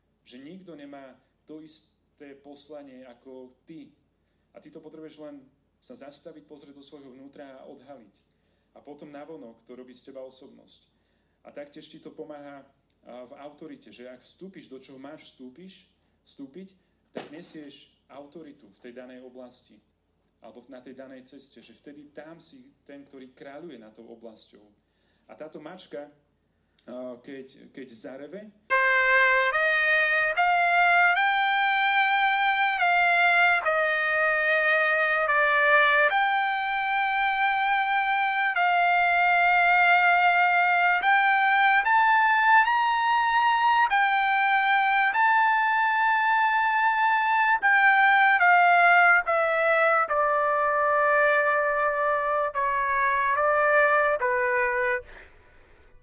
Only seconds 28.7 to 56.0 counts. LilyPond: \new Staff \with { instrumentName = "trumpet" } { \time 4/4 \tempo 4 = 73 c''4 dis''4 f''4 g''4~ | g''4 f''4 dis''2 | d''4 g''2. | f''2. g''4 |
a''4 ais''4. g''4. | a''2. g''4 | f''4 e''4 d''2~ | d''4 cis''4 d''4 b'4 | }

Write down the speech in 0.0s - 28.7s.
Že nikto nemá to isté poslanie ako ty. A ty to potrebuješ len sa zastaviť, pozrieť do svojho vnútra a odhaliť. A potom navonok to robí z teba osobnosť. A taktiež ti to pomáha v autorite, že ak vstúpiš do čoho máš vstúpiš, vstúpiť, tak nesieš autoritu v tej danej oblasti alebo na tej danej ceste, že vtedy tam si ten, ktorý kráľuje na tou oblasťou. A táto mačka keď, keď zareve,